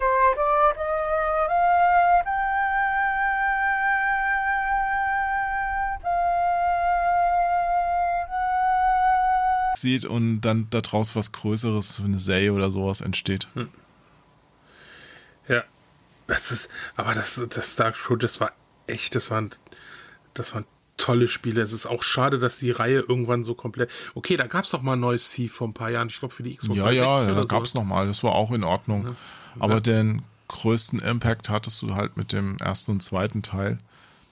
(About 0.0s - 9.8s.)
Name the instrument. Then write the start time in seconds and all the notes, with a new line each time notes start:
flute
0.00 C5
0.36 D5
0.76 D#5
1.48 F5
2.24 G5
6.03 F5
8.26 F#5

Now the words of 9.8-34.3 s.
sieht und dann daraus was Größeres, eine Serie oder sowas entsteht. Hm. Ja, das ist, aber das, das Dark Project, das war echt, das waren, das waren tolle Spiele. Es ist auch schade, dass die Reihe irgendwann so komplett. Okay, da gab es doch mal ein neues Thief vor ein paar Jahren. Ich glaube für die Xbox. Ja, ja, ja da gab es noch mal. Das war auch in Ordnung. Ja. Aber ja. den größten Impact hattest du halt mit dem ersten und zweiten Teil.